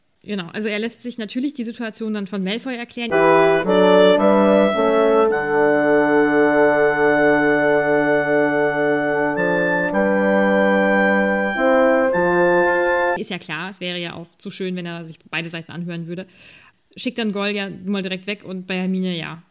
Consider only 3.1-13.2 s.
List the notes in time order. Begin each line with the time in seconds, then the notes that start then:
3.10 E3 E4 G4 B4
3.64 F#3 D4 A4 D5
4.16 G3 B4 E5
4.72 A3 C#4 A4
5.28 D3 D4 F#5
9.36 F3 A5
9.91 G3 B4 G5
11.54 C4 E4 C5
12.11 F3 F4 A5
12.64 F4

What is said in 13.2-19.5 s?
Ist ja klar, es wäre ja auch zu schön, wenn er sich beide Seiten anhören würde. Schickt dann Goll ja mal direkt weg und bei Hermine ja.